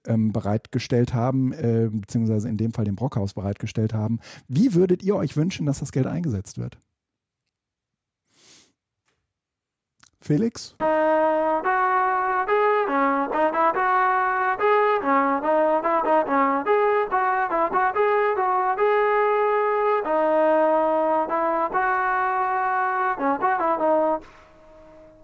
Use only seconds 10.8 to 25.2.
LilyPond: \new Staff \with { instrumentName = "trombone" } { \time 4/4 \tempo 4 = 143 dis'2 fis'2 | gis'4 cis'4 dis'8 e'8 fis'4~ | fis'4 gis'4 cis'4 dis'4 | e'8 dis'8 cis'4 gis'4 fis'4 |
e'8 fis'8 gis'4 fis'4 gis'4~ | gis'2 dis'2~ | dis'4 e'4 fis'2~ | fis'4. cis'8 fis'8 e'8 dis'4 | }